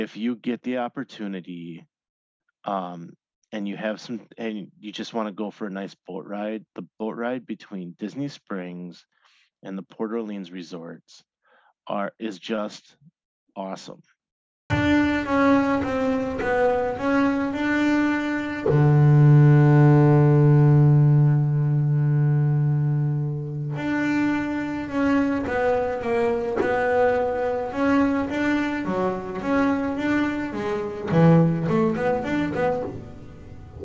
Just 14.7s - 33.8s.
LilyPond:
\new Staff \with { instrumentName = "double bass" } { \time 4/4 \tempo 4 = 106 d'4 cis'4 c'4 b4 | cis'4 d'2 d4~ | d1~ | d1 |
d'2 cis'4 b4 | ais4 b2 cis'4 | d'4 fis4 cis'4 d'4 | gis4 e4 a8 b8 d'8 b8 | }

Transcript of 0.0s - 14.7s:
if you get the opportunity um, and you have some and you just want to go for a nice boat ride the boat ride between disney springs and the Port Orleans resorts are is just awesome.